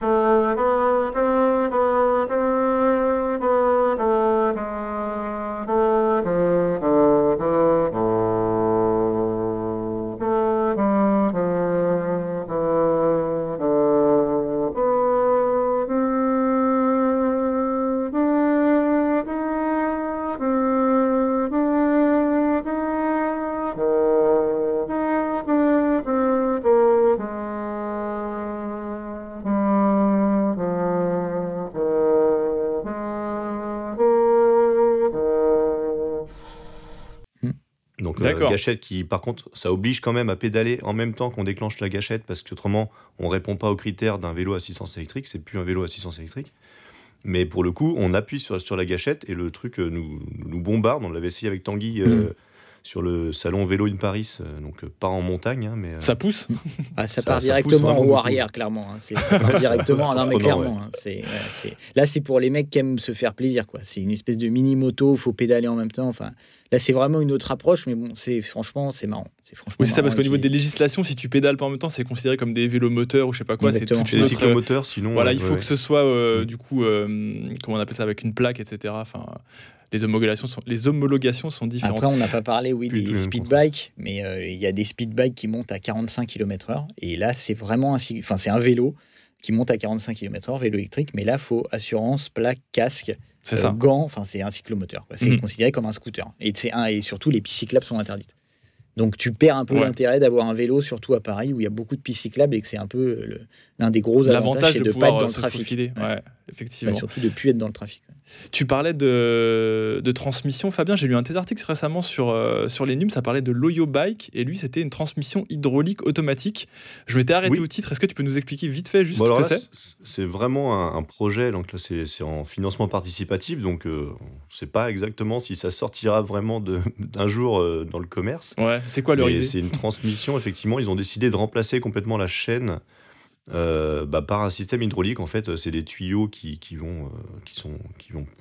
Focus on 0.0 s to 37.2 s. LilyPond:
\new Staff \with { instrumentName = "bassoon" } { \time 4/4 \tempo 4 = 53 a8 b8 c'8 b8 c'4 b8 a8 | gis4 a8 f8 d8 e8 a,4~ | a,4 a8 g8 f4 e4 | d4 b4 c'2 |
d'4 dis'4 c'4 d'4 | dis'4 dis4 dis'8 d'8 c'8 ais8 | gis2 g4 f4 | dis4 gis4 ais4 dis4 | }